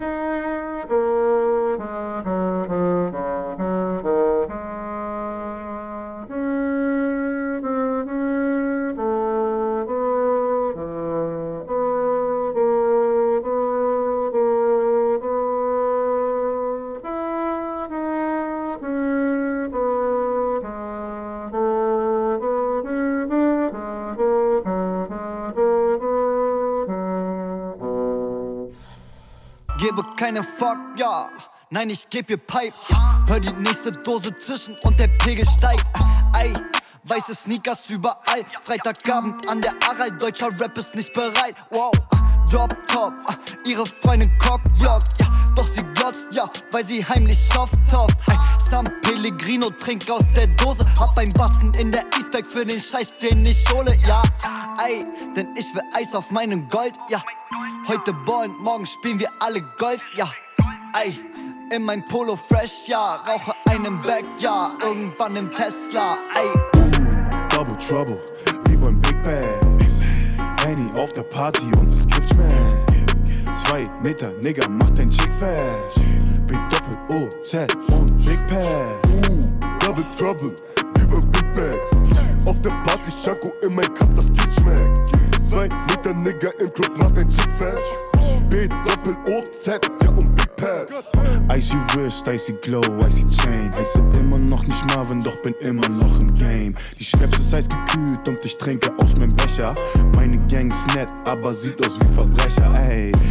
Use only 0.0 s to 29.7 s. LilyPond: \new Staff \with { instrumentName = "bassoon" } { \time 4/4 \tempo 4 = 67 dis'4 ais4 gis8 fis8 f8 cis8 | fis8 dis8 gis2 cis'4~ | cis'8 c'8 cis'4 a4 b4 | e4 b4 ais4 b4 |
ais4 b2 e'4 | dis'4 cis'4 b4 gis4 | a4 b8 cis'8 d'8 gis8 ais8 fis8 | gis8 ais8 b4 fis4 b,4 | }